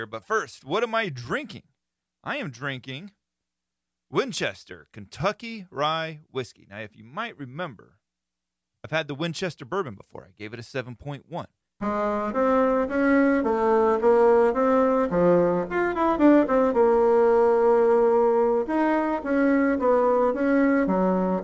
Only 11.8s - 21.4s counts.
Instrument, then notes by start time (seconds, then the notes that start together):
bassoon
11.81 G#3
12.33 C4
12.88 C#4
13.43 A3
14.01 A#3
14.53 C4
15.10 F3
15.69 F4
15.94 E4
16.18 D4
16.47 C4
16.73 A#3
18.66 D#4
19.23 C#4
19.79 B3
20.33 C#4
20.87 F#3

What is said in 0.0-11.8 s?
But first, what am I drinking? I am drinking Winchester Kentucky Rye Whiskey. Now, if you might remember, I've had the Winchester bourbon before. I gave it a 7.1.